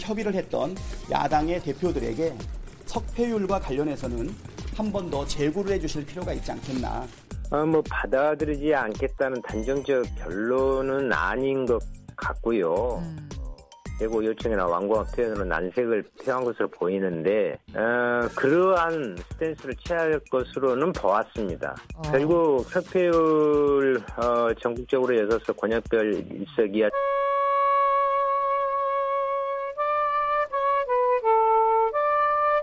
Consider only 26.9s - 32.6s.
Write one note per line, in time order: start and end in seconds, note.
26.90 29.76 C#5
29.76 30.47 D5
30.50 30.85 C#5
30.85 31.21 B4
31.21 31.91 A4
31.91 32.62 D5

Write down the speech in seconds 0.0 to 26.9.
협의를 했던 야당의 대표들에게 석패율과 관련해서는 한번더 재고를 해주실 필요가 있지 않겠나. 아, 뭐 받아들이지 않겠다는 단정적 결론은 아닌 것 같고요. 대구 요청이나 완공학 표현으로 난색을 표한 것으로 보이는데 어, 그러한 스탠스를 취할 것으로는 보았습니다. 결국 석패율 어, 전국적으로 여섯서 권역별 일석 이하